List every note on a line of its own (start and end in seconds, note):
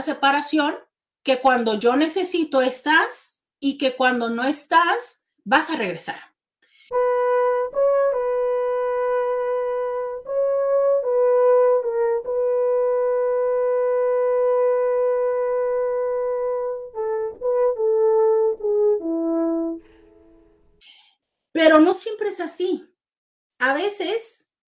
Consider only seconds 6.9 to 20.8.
6.91 7.71 B4
7.73 8.12 C#5
8.12 10.24 B4
10.25 11.03 C#5
11.03 11.83 B4
11.83 12.23 A#4
12.24 16.94 B4
16.94 17.34 A4
17.41 17.76 B4
17.76 18.56 A4
18.59 19.00 G#4
19.00 19.80 E4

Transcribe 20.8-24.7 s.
Pero no siempre es así. A veces,